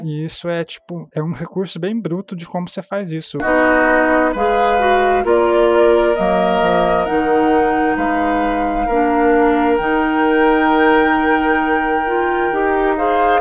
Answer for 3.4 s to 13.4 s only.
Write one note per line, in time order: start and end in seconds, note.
3.40 4.34 B3
3.40 4.34 D#4
3.40 4.31 F#4
3.40 4.32 D#5
4.32 5.24 G#3
4.32 4.79 G#4
4.32 5.23 B4
4.32 5.26 F5
4.79 5.23 F#4
5.23 6.15 A#3
5.23 6.14 F4
5.23 7.96 A#4
5.23 6.15 D5
6.15 6.62 F#3
6.15 7.06 A#3
6.15 7.05 D#5
6.62 7.07 F3
7.05 7.96 D#3
7.05 8.88 D#4
7.05 7.96 F#5
7.96 8.87 G#3
7.96 8.86 B4
7.96 9.76 F5
8.86 9.79 A#3
8.86 9.79 D4
8.86 12.95 A#4
9.76 12.51 D#3
9.76 12.06 D#4
9.76 12.95 G5
12.06 12.52 F4
12.51 13.41 D#4
12.51 12.97 G4
12.97 13.41 G#4
12.97 13.41 C5
12.97 13.41 F5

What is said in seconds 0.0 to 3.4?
E isso é tipo, é um recurso bem bruto de como você faz isso.